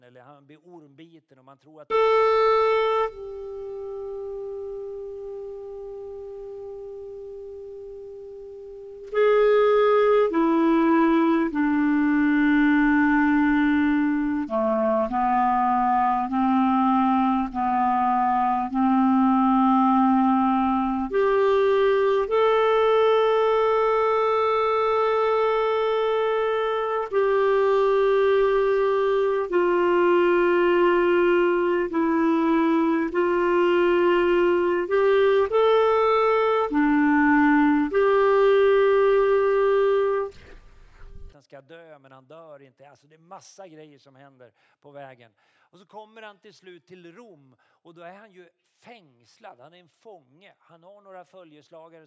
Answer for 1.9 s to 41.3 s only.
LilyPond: \new Staff \with { instrumentName = "clarinet" } { \time 4/4 \tempo 4 = 50 a'4 g'2.~ | g'2 gis'4 e'4 | d'2~ d'8 a8 b4 | c'4 b4 c'2 |
g'4 a'2.~ | a'4 g'2 f'4~ | f'4 e'4 f'4. g'8 | a'4 d'4 g'2 | }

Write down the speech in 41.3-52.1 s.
han ska dö men han dör inte. Alltså det är massa grejer som händer på vägen. Och så kommer han till slut till Rom och då är han ju fängslad. Han är en fånge. Han har några följeslagare